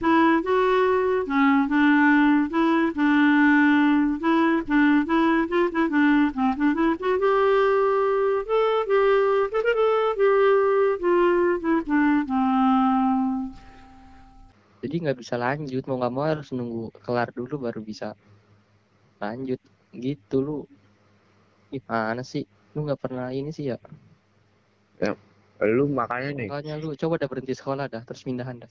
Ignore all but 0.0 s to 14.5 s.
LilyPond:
\new Staff \with { instrumentName = "clarinet" } { \time 4/4 \tempo 4 = 142 e'4 fis'2 cis'4 | d'2 e'4 d'4~ | d'2 e'4 d'4 | e'4 f'8 e'8 d'4 c'8 d'8 |
e'8 fis'8 g'2. | a'4 g'4. a'16 ais'16 a'4 | g'2 f'4. e'8 | d'4 c'2. | }